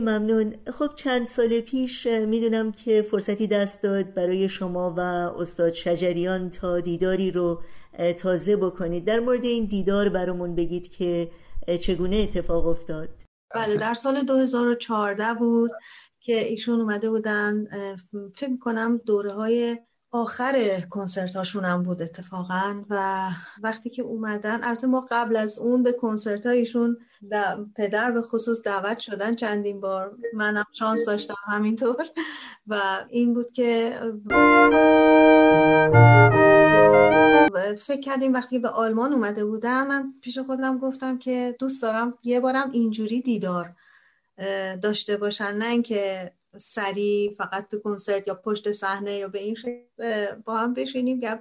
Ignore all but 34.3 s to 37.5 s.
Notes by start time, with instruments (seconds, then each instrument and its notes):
34.30 tuba D4, trombone F4, horn A#4, trumpet F5
34.70 tuba D#4, trombone D#4, trumpet G5
35.51 tuba D#3
35.91 tuba A#2, trombone D4, trumpet F5
36.11 horn G#4
36.30 tuba D#3, trombone D#4, horn G4, trumpet D#5
36.70 tuba G#3, horn C5
36.92 trumpet F5
37.10 tuba D#4, horn A#4, trumpet G5
37.31 trombone D4